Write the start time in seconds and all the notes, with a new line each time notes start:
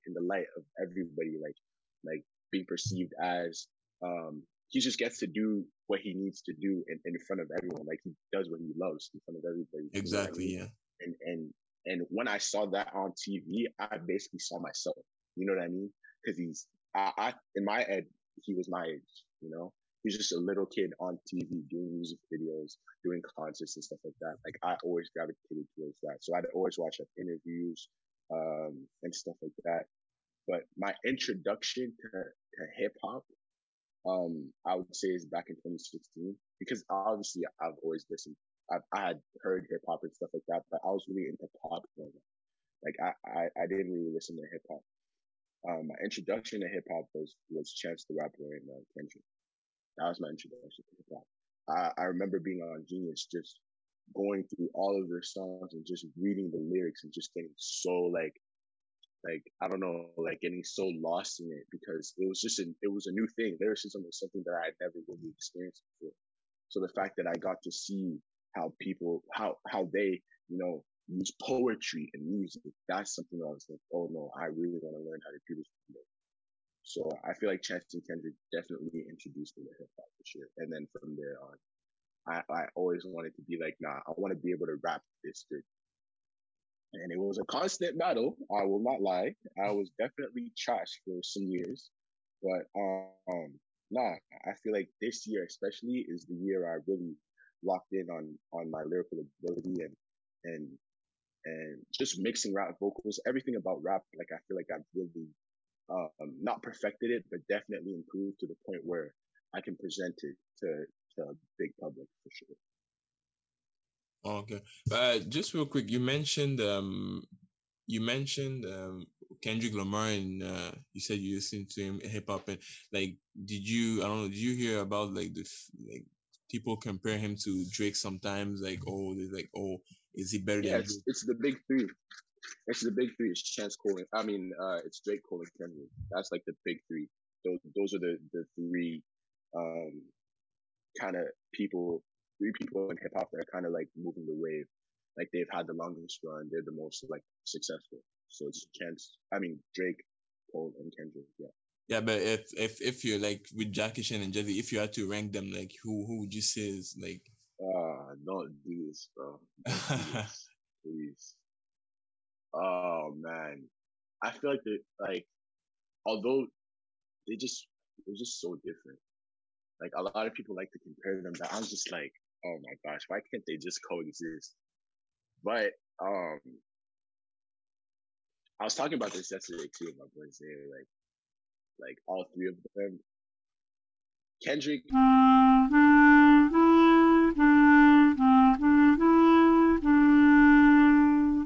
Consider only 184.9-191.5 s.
184.90 C4
185.68 D4
186.50 E4
187.35 D4
188.15 C4
188.58 D4
188.96 E4
189.81 D4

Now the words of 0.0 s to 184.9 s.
in the light of everybody, like like being perceived as um he just gets to do what he needs to do in, in front of everyone. Like he does what he loves in front of everybody. You know I Exactly, mean? yeah. and and and when I saw that on TV, I basically saw myself. You know what I mean? Because he's I, I in my head he was my age. You know, he's just a little kid on TV doing music videos, doing concerts and stuff like that. Like I always gravitated towards that, so I'd always watch like interviews um, and stuff like that. But my introduction to, to hip hop, um, I would say is back in 2016 because obviously I've always listened I, I had heard hip hop and stuff like that, but I was really into pop growing. Like I, I, I didn't really listen to hip hop. Um, my introduction to hip hop was was Chance the Rapper and uh, Kendrick. That was my introduction to hip hop. I, I remember being on Genius, just going through all of their songs and just reading the lyrics and just getting so like, like I don't know, like getting so lost in it because it was just an, it was a new thing. Lyricism was something that I had never really experienced before. So the fact that I got to see how people how how they you know use poetry and music. That's something I was like oh no I really want to learn how to do this. One day. so I feel like and Kendrick definitely introduced me to hip hop for sure and then from there on I, I always wanted to be like nah I want to be able to rap this good. And it was a constant battle I will not lie. I was definitely trash for some years. But um nah I feel like this year especially is the year I really locked in on on my lyrical ability and and and just mixing rap vocals, everything about rap. Like I feel like I've really um, not perfected it, but definitely improved to the point where I can present it to to a big public for sure. Okay, uh, just real quick, you mentioned um, you mentioned um, Kendrick Lamar, and uh, you said you listened to him hip hop, and like, did you? I don't know. Did you hear about like the like people compare him to Drake sometimes? Like, oh, they're like, oh, is he better Yeah, than? it's, Drake? it's the big three. It's the big three. It's Chance Cole. I mean, uh, it's Drake, Cole, and Kendrick. That's like the big three. Those those are the the three um kind of people, three people in hip hop that are kind of like moving the wave. Like they've had the longest run. They're the most like successful. So it's Chance. I mean Drake, Cole, and Kendrick. Yeah. Yeah, but if if if you're like with Jackie Chan and Jay-Z, if you had to rank them, like who who would you say is like? Ah, don't do this, bro. Don't this, please. Oh man, I feel like they like, although they just they're just so different. Like a lot of people like to compare them, but I'm just like, oh my gosh, why can't they just coexist? But um, I was talking about this yesterday too. with My boys there, like, like all three of them. Kendrick,